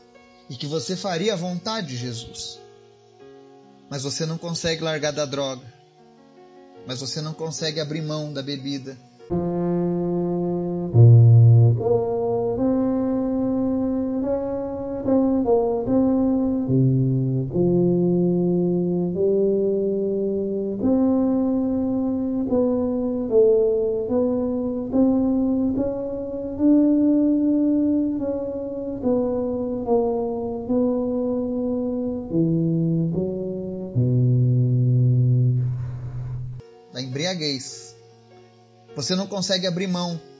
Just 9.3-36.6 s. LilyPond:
\new Staff \with { instrumentName = "tuba" } { \time 4/4 \tempo 4 = 73 f2 ais,4 ais4 | c'2 cis'4 c'8 ais8 | c'4 c4 f2 | g2 c'2 |
b4 a4 b4 c'4 | cis'4 d'2 cis'4 | b4 ais4 b2 | e4 fis4 b,2 | }